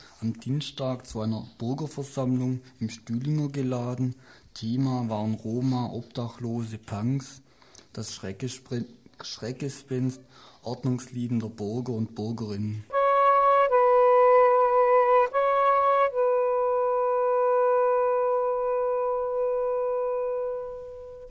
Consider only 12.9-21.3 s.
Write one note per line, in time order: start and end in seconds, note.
12.90 13.68 C#5
13.68 15.28 B4
15.31 16.10 C#5
16.10 21.30 B4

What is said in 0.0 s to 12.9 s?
am Dienstag zu einer Bürgerversammlung im Stühlinger geladen. Thema waren Roma, Obdachlose, Punks, das Schreckgespenst ordnungsliebender Bürger und Bürgerinnen.